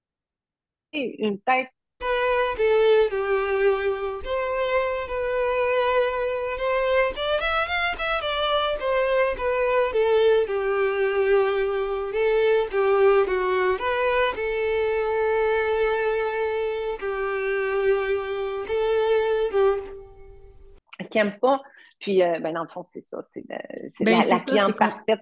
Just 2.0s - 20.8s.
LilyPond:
\new Staff \with { instrumentName = "violin" } { \time 4/4 \tempo 4 = 108 b'4 a'4 g'2 | c''4. b'2~ b'8~ | b'16 c''4 d''8 e''8 f''8 e''8 d''8.~ | d''16 c''4 b'4 a'4 g'8.~ |
g'2~ g'16 a'4 g'8.~ | g'16 fis'4 b'4 a'4.~ a'16~ | a'2. g'4~ | g'2 a'4. g'8 | }